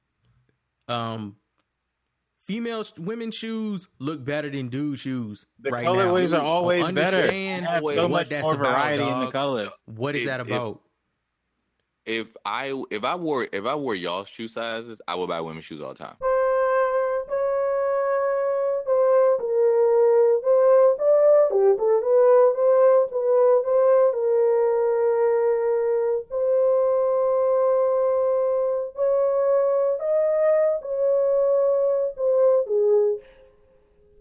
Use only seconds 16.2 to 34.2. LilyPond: \new Staff \with { instrumentName = "horn" } { \time 4/4 \tempo 4 = 113 c''2 cis''2~ | cis''4 c''4 ais'2 | c''4 d''4 g'8 a'8 b'4 | c''4 b'4 c''4 ais'4~ |
ais'2. c''4~ | c''1 | cis''2 dis''4. cis''8~ | cis''2 c''4 gis'4 | }